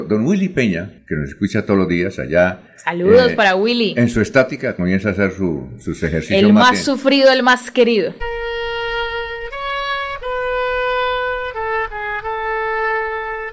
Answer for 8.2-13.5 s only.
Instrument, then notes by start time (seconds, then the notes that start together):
oboe
8.20 A#4
9.51 C#5
10.21 B4
11.54 A4
11.90 G#4
12.22 A4